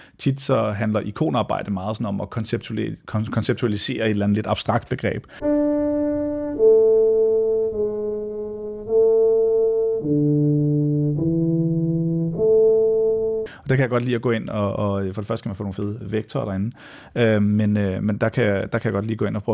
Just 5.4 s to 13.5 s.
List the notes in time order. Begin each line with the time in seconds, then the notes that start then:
5.41 D4
6.56 A3
7.71 G#3
8.86 A3
10.01 D3
11.17 E3
12.36 A3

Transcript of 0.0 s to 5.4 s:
tit så handler ikonarbejde meget sådan om at konceptualisere, konceptualisere et eller andet lidt abstrakt begreb.